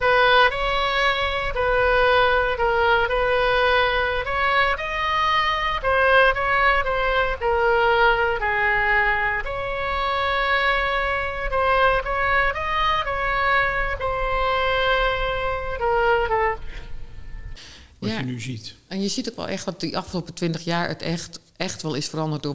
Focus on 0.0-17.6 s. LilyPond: \new Staff \with { instrumentName = "oboe" } { \time 4/4 \tempo 4 = 116 b'4 cis''2 b'4~ | b'4 ais'4 b'2~ | b'16 cis''4 dis''2 c''8.~ | c''16 cis''4 c''4 ais'4.~ ais'16~ |
ais'16 gis'2 cis''4.~ cis''16~ | cis''2~ cis''16 c''4 cis''8.~ | cis''16 dis''4 cis''4.~ cis''16 c''4~ | c''2~ c''8 ais'4 a'8 | }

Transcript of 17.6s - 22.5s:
wat je nu ziet. En je ziet ook wel echt dat die afgelopen twintig jaar het echt, echt wel is veranderd door.